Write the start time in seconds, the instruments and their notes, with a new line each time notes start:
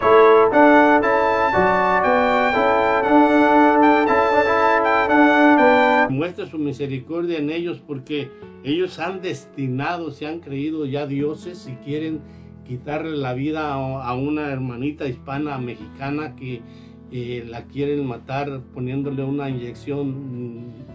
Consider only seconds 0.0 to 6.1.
0.00 tuba A3, trombone E4, horn A4, trumpet C#5
0.51 trombone D4, tuba D4, trumpet F#5
1.02 tuba C#4, trombone E4, trumpet A5
1.52 tuba F#3, trombone F#4, horn D5
2.02 tuba B3, trumpet G5
2.53 tuba C#4, trombone E4, horn A4
3.02 trombone D4, tuba D4, trumpet F#5
3.81 trumpet G5
4.06 tuba C#4, trombone E4, trumpet A5
4.32 trombone D4
4.46 trombone E4
4.83 trumpet G5
5.07 trombone D4, tuba D4, trumpet F#5
5.57 tuba B3, horn B4, trumpet G5